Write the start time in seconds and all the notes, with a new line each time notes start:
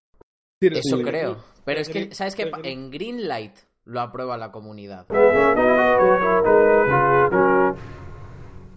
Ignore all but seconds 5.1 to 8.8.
5.10 G#3 B3 G#4 E5
5.34 A#3 C#4
5.55 B3 D#4 F#4 D#5
5.66 E4
5.77 F#4 B4
5.98 F#3 C#5
6.21 E4 A#4
6.43 G#3 D#4 B4
6.86 C#3 F4 G#4
7.31 F#3 C#4 F#4 A#4